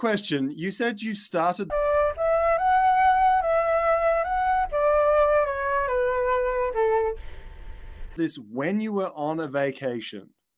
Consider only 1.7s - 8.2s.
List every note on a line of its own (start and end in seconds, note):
1.70 2.13 D5
2.16 2.58 E5
2.58 3.41 F#5
3.41 4.23 E5
4.23 4.66 F#5
4.71 5.46 D5
5.46 5.87 C#5
5.87 6.72 B4
6.74 7.16 A4